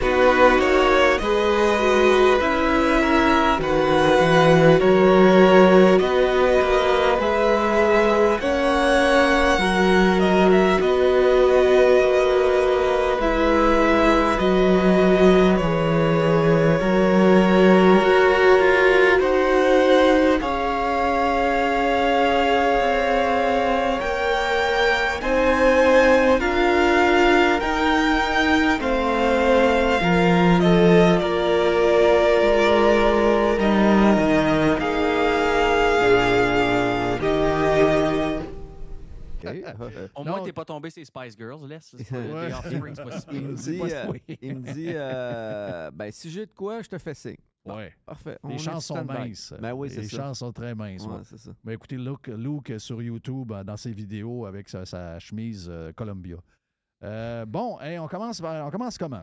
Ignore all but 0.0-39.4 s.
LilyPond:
<<
  \new Staff \with { instrumentName = "violin" } { \time 4/4 \tempo 4 = 50 b'8 cis''8 dis''4 e''4 fis''4 | cis''4 dis''4 e''4 fis''4~ | fis''8 dis''16 e''16 dis''2 e''4 | dis''4 cis''2. |
fis''4 f''2. | g''4 gis''4 f''4 g''4 | f''4. dis''8 d''2 | dis''4 f''2 dis''4 | }
  \new Staff \with { instrumentName = "violin" } { \time 4/4 fis'4 b'4. ais'8 b'4 | ais'4 b'2 cis''4 | ais'4 b'2.~ | b'2 ais'2 |
c''4 cis''2.~ | cis''4 c''4 ais'2 | c''4 ais'8 a'8 ais'2~ | ais'4 gis'2 g'4 | }
  \new Staff \with { instrumentName = "viola" } { \time 4/4 dis'4 gis'8 fis'8 e'4 fis'4~ | fis'2 gis'4 cis'4 | fis'2. e'4 | fis'4 gis'4 fis'2~ |
fis'4 gis'2. | ais'4 dis'4 f'4 dis'4 | c'4 f'2. | dis'2 d'4 dis'4 | }
  \new Staff \with { instrumentName = "cello" } { \time 4/4 b8 ais8 gis4 cis'4 dis8 e8 | fis4 b8 ais8 gis4 ais4 | fis4 b4 ais4 gis4 | fis4 e4 fis4 fis'8 f'8 |
dis'4 cis'2 c'4 | ais4 c'4 d'4 dis'4 | a4 f4 ais4 gis4 | g8 dis8 ais4 ais,4 dis4 | }
>>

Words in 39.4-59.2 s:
Euh, Au Non. moins, t'es pas tombé ces Spice Girls, laisse. C'est pas- c'est pas si il me. C'est dit, euh, il me dit euh, ben, si j'ai de quoi, je te fais signe. Ouais. Parfait. On Les chances sont minces. Ben oui, c'est Les ça. chances sont très minces. Ouais, ouais. c'est ça. Mais écoutez, Luke, Luke sur YouTube, euh, dans ses vidéos, avec sa, sa chemise euh, Columbia. Euh, bon, hey, on, commence, on commence comment?